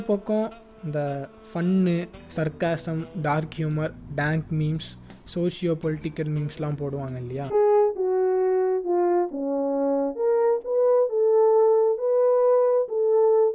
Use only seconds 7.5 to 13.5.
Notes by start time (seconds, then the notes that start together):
7.50 G#4
7.95 F#4
8.84 F4
9.31 C#4
10.15 A#4
10.64 B4
11.09 A4
11.98 B4
12.88 A4